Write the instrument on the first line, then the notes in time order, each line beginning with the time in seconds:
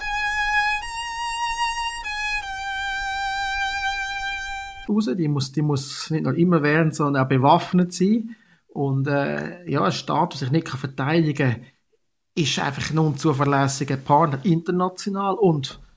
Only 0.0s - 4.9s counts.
violin
0.00 G#5
0.81 A#5
2.03 G#5
2.41 G5